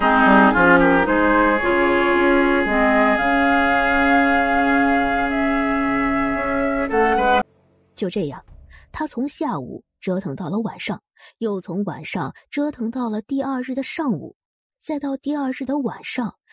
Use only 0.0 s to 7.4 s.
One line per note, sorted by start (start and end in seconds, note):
0.00 0.25 G#3
0.00 0.55 C4
0.00 0.53 D#4
0.00 0.78 G#4
0.25 0.51 G3
0.53 1.06 F3
0.53 1.03 C#4
0.53 0.79 F4
0.79 1.05 G4
0.79 1.06 A#4
1.03 1.60 G#3
1.03 1.56 D#4
1.03 6.89 G#4
1.03 1.57 C5
1.57 2.14 C#3
1.57 2.67 F4
1.57 2.63 C#5
2.14 2.65 C#4
2.65 3.17 G#3
2.65 3.19 C4
2.65 3.17 D#5
3.17 6.35 C#3
3.17 7.42 C#4
3.17 5.29 F5
5.30 6.89 E5
6.35 6.88 C#4
6.89 7.17 A3
6.89 7.15 A4
6.89 7.42 F#5
7.17 7.42 G#3
7.17 7.42 B4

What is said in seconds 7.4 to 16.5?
就这样，他从下午折腾到了晚上，又从晚上折腾到了第二日的上午，再到第二日的晚上，